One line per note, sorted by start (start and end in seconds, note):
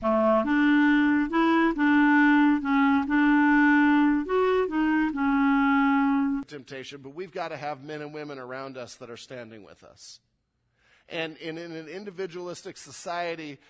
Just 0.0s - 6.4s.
0.02 0.44 A3
0.44 1.30 D4
1.30 1.73 E4
1.75 2.61 D4
2.61 3.04 C#4
3.07 4.25 D4
4.25 4.67 F#4
4.67 5.11 D#4
5.12 6.43 C#4